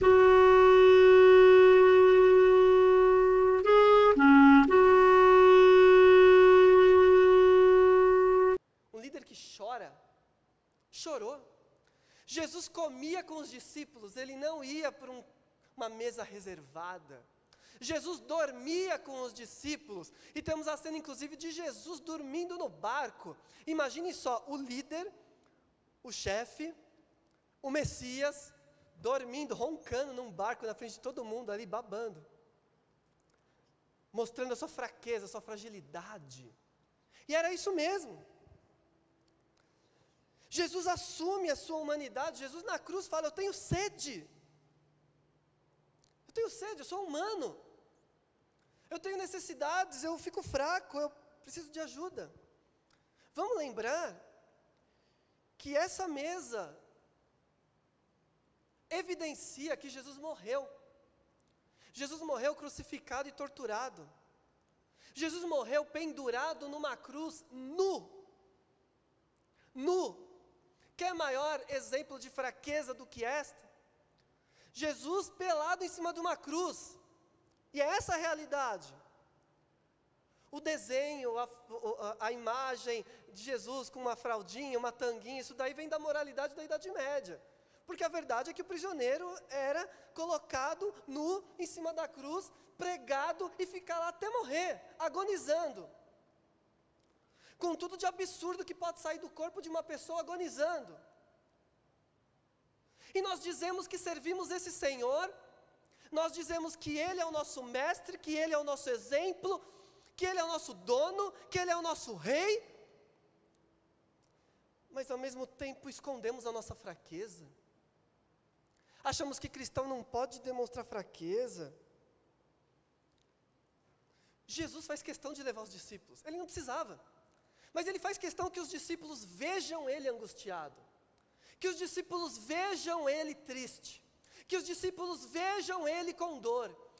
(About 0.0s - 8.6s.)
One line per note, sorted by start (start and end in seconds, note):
0.01 3.63 F#4
3.63 4.14 G#4
4.15 4.66 C#4
4.67 8.57 F#4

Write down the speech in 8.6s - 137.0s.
Um líder que chora, chorou. Jesus comia com os discípulos, ele não ia para um, uma mesa reservada. Jesus dormia com os discípulos, e temos a cena inclusive de Jesus dormindo no barco. Imagine só, o líder, o chefe, o Messias, dormindo, roncando num barco na frente de todo mundo ali, babando mostrando a sua fraqueza, a sua fragilidade. E era isso mesmo. Jesus assume a sua humanidade. Jesus na cruz fala: Eu tenho sede. Eu tenho sede, eu sou humano. Eu tenho necessidades, eu fico fraco, eu preciso de ajuda. Vamos lembrar que essa mesa evidencia que Jesus morreu. Jesus morreu crucificado e torturado. Jesus morreu pendurado numa cruz nu. Nu. Quer maior exemplo de fraqueza do que esta? Jesus pelado em cima de uma cruz. E é essa a realidade. O desenho, a, a, imagem de Jesus com uma fraldinha, uma tanguinha, isso daí vem da moralidade da Idade Média. Porque a verdade é que o prisioneiro era colocado nu em cima da cruz, pregado e ficar lá até morrer, agonizando. Com tudo de absurdo que pode sair do corpo de uma pessoa agonizando. E nós dizemos que servimos esse Senhor, nós dizemos que Ele é o nosso mestre, que Ele é o nosso exemplo, que Ele é o nosso dono, que Ele é o nosso rei, mas ao mesmo tempo escondemos a nossa fraqueza. Achamos que cristão não pode demonstrar fraqueza. Jesus faz questão de levar os discípulos. Ele não precisava. Mas ele faz questão que os discípulos vejam ele angustiado. Que os discípulos vejam ele triste. Que os discípulos vejam ele com dor.